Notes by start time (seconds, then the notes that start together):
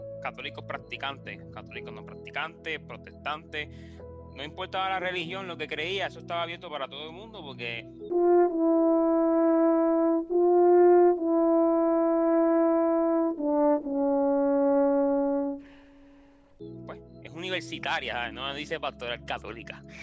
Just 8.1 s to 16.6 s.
8.10 F4
8.49 E4
10.29 F4
11.16 E4
13.37 D4
13.83 C#4